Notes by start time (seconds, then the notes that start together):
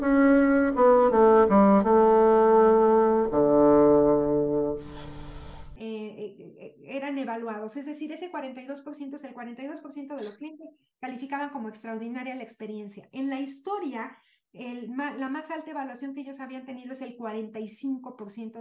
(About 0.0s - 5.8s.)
0.00 C#4
0.75 B3
1.10 A3
1.49 G3
1.83 A3
3.31 D3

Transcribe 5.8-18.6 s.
eh, eran evaluados. Es decir, ese 42% es el 42% de los clientes calificaban como extraordinaria la experiencia. En la historia, la más alta evaluación que ellos habían tenido es el 45%